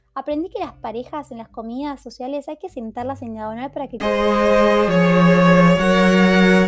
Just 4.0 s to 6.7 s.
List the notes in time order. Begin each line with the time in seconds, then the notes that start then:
4.00 G#3 G#4 C5 D#5
4.87 F3 C#5
5.78 F#3 A#4 F#5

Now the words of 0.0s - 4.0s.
aprendí que las parejas en las comidas sociales hay que sentarlas en diagonal para que